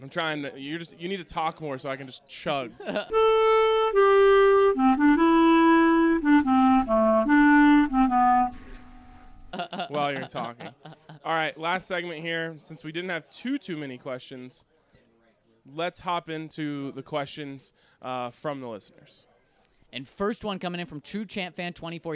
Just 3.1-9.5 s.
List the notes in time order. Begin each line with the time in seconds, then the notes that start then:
3.10 A4
3.92 G4
4.75 C4
4.97 D4
5.16 E4
6.21 D4
6.43 C4
6.85 A3
7.25 D4
7.89 C4
8.07 B3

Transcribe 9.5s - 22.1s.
while you're talking. All right, last segment here. Since we didn't have too too many questions, let's hop into the questions uh, from the listeners. And first one coming in from True Champ Fan 24.